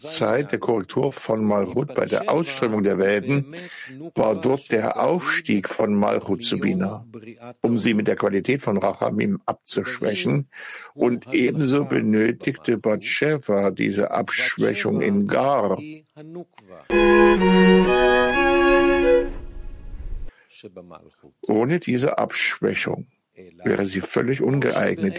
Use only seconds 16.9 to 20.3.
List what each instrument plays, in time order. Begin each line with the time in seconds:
16.90 cello G#3, viola F4, violin B4 G#5
17.36 cello F#3, viola F#4, violin A#4 A#5
17.85 cello B3, violin D#5 G#5
18.33 cello C#4, viola F4, violin C#5
19.02 violin B4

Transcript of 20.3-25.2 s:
Ohne diese Abschwächung wäre sie völlig ungeeignet,